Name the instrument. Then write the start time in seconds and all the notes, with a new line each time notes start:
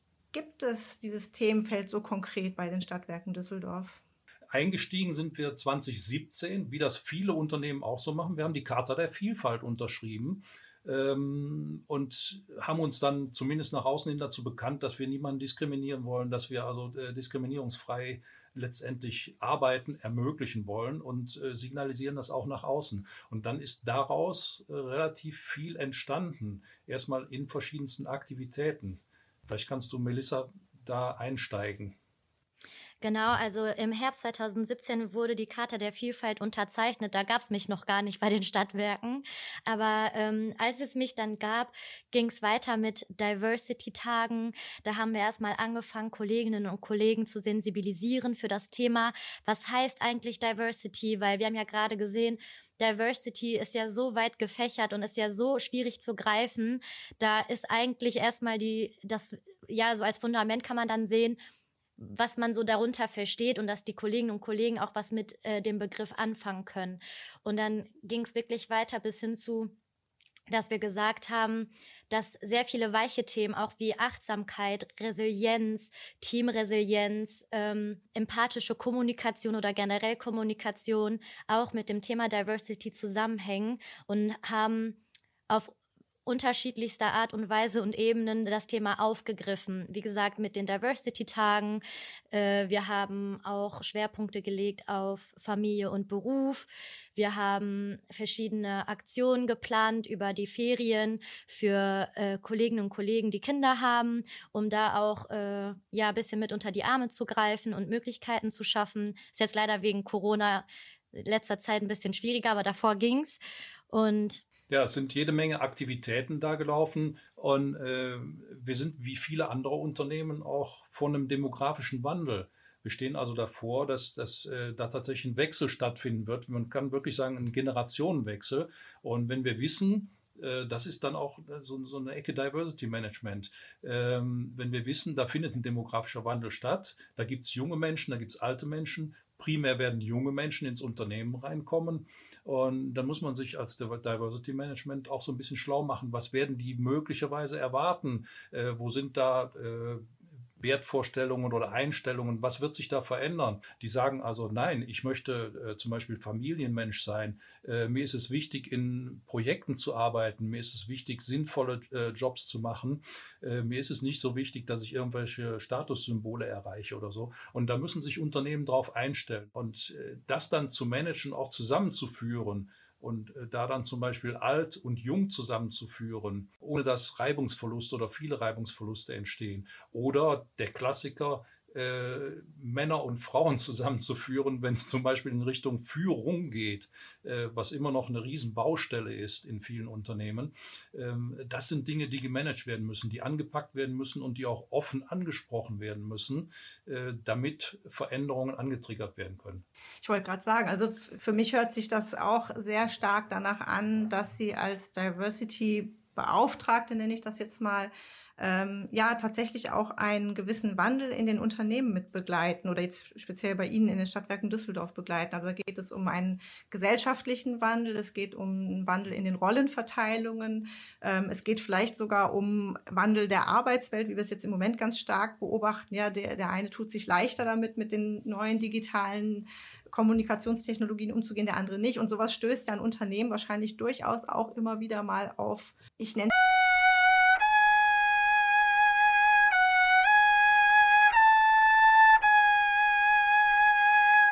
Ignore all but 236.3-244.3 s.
trumpet
236.30 F#5
237.39 G#5
239.51 F#5
240.04 G#5
241.12 A5
242.21 G#5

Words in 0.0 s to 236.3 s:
gibt es dieses Themenfeld so konkret bei den Stadtwerken Düsseldorf? Eingestiegen sind wir 2017, wie das viele Unternehmen auch so machen. Wir haben die Charta der Vielfalt unterschrieben ähm, und haben uns dann zumindest nach außen hin dazu bekannt, dass wir niemanden diskriminieren wollen, dass wir also äh, diskriminierungsfrei letztendlich Arbeiten ermöglichen wollen und äh, signalisieren das auch nach außen. Und dann ist daraus äh, relativ viel entstanden, erstmal in verschiedensten Aktivitäten. Vielleicht kannst du, Melissa, da einsteigen. Genau, also im Herbst 2017 wurde die Charta der Vielfalt unterzeichnet. Da gab es mich noch gar nicht bei den Stadtwerken. Aber ähm, als es mich dann gab, ging es weiter mit Diversity-Tagen. Da haben wir erstmal angefangen, Kolleginnen und Kollegen zu sensibilisieren für das Thema. Was heißt eigentlich Diversity? Weil wir haben ja gerade gesehen, Diversity ist ja so weit gefächert und ist ja so schwierig zu greifen. Da ist eigentlich erstmal die, das, ja, so als Fundament kann man dann sehen, was man so darunter versteht und dass die Kolleginnen und Kollegen auch was mit äh, dem Begriff anfangen können. Und dann ging es wirklich weiter bis hin zu, dass wir gesagt haben, dass sehr viele weiche Themen, auch wie Achtsamkeit, Resilienz, Teamresilienz, ähm, empathische Kommunikation oder generell Kommunikation auch mit dem Thema Diversity zusammenhängen und haben auf unterschiedlichster Art und Weise und Ebenen das Thema aufgegriffen. Wie gesagt, mit den Diversity-Tagen. Äh, wir haben auch Schwerpunkte gelegt auf Familie und Beruf. Wir haben verschiedene Aktionen geplant über die Ferien für äh, Kolleginnen und Kollegen, die Kinder haben, um da auch äh, ja ein bisschen mit unter die Arme zu greifen und Möglichkeiten zu schaffen. Ist jetzt leider wegen Corona letzter Zeit ein bisschen schwieriger, aber davor ging's. Und ja, es sind jede Menge Aktivitäten da gelaufen und äh, wir sind wie viele andere Unternehmen auch vor einem demografischen Wandel. Wir stehen also davor, dass, dass äh, da tatsächlich ein Wechsel stattfinden wird. Man kann wirklich sagen, ein Generationenwechsel. Und wenn wir wissen, äh, das ist dann auch äh, so, so eine Ecke Diversity Management. Ähm, wenn wir wissen, da findet ein demografischer Wandel statt, da gibt's junge Menschen, da gibt's alte Menschen, primär werden junge Menschen ins Unternehmen reinkommen und dann muss man sich als Diversity Management auch so ein bisschen schlau machen. Was werden die möglicherweise erwarten? Äh, wo sind da äh, Wertvorstellungen oder Einstellungen, was wird sich da verändern? Die sagen also, nein, ich möchte äh, zum Beispiel Familienmensch sein. Äh, mir ist es wichtig, in Projekten zu arbeiten. Mir ist es wichtig, sinnvolle äh, Jobs zu machen. Äh, mir ist es nicht so wichtig, dass ich irgendwelche Statussymbole erreiche oder so. Und da müssen sich Unternehmen drauf einstellen. Und äh, das dann zu managen, auch zusammenzuführen, und äh, da dann zum Beispiel alt und jung zusammenzuführen, ohne dass Reibungsverluste oder viele Reibungsverluste entstehen. Oder der Klassiker, äh, Männer und Frauen zusammenzuführen, wenn es zum Beispiel in Richtung Führung geht, äh, was immer noch eine Riesenbaustelle ist in vielen Unternehmen. Ähm, das sind Dinge, die gemanagt werden müssen, die angepackt werden müssen und die auch offen angesprochen werden müssen, äh, damit Veränderungen angetriggert werden können. Ich wollte gerade sagen, also für mich hört sich das auch sehr stark danach an, dass Sie als Diversity Beauftragte, nenne ich das jetzt mal, ähm, ja tatsächlich auch einen gewissen Wandel in den Unternehmen mit begleiten oder jetzt speziell bei Ihnen in den Stadtwerken Düsseldorf begleiten. Also geht es um einen gesellschaftlichen Wandel, es geht um einen Wandel in den Rollenverteilungen, ähm, es geht vielleicht sogar um Wandel der Arbeitswelt, wie wir es jetzt im Moment ganz stark beobachten. Ja, der, der eine tut sich leichter damit mit den neuen digitalen Kommunikationstechnologien umzugehen, der andere nicht. Und sowas stößt ja ein Unternehmen wahrscheinlich durchaus auch immer wieder mal auf, ich nenne